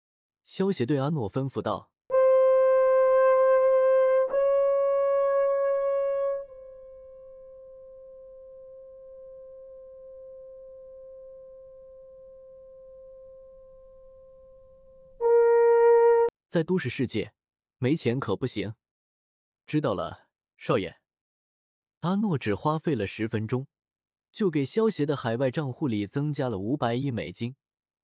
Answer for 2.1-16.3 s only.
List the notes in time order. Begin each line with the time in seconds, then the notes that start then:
2.10 C5
4.30 C#5
6.47 C5
15.20 A#4